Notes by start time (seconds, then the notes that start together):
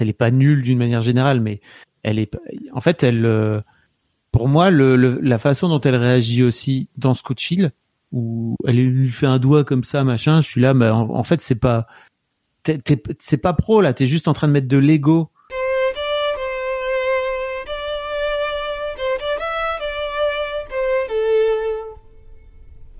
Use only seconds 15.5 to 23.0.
15.50 C5
15.95 D5
16.36 C5
17.66 D5
18.97 C5
19.19 D5
19.39 E5
19.79 D5
20.70 C5
21.08 A4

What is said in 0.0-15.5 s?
Elle est pas nulle d'une manière générale, mais elle est. En fait, elle. Pour moi, le, le- la façon dont elle réagit aussi dans ce coup de fil, où elle lui fait un doigt comme ça, machin. Je suis là, mais en, fait, c'est pas. C'est pas pro là. T'es juste en train de mettre de l'ego